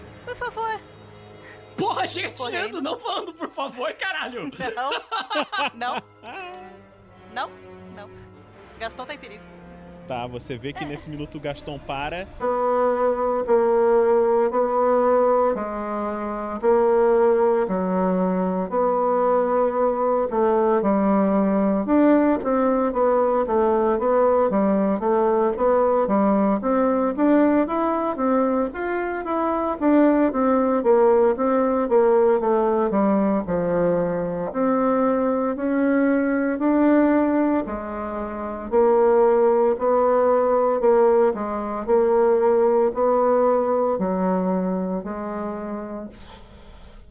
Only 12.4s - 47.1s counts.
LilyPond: \new Staff \with { instrumentName = "bassoon" } { \time 4/4 \tempo 4 = 57 b4 ais4 b4 gis4 | ais4 fis4 b4. a8 | g4 d'8 c'8 b8 a8 b8 g8 | a8 b8 g8 c'8 d'8 e'8 c'8 f'8 |
e'8 d'8 c'8 ais8 c'8 ais8 a8 g8 | f4 c'4 cis'4 d'4 | gis4 ais4 b4 ais8 gis8 | ais4 b4 fis4 gis4 | }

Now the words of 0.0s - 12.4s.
por favor. Porra, chega tirando, não falando por favor, caralho. Não, não, não, não. Gaston tá em perigo. Tá, você vê que nesse minuto o Gaston para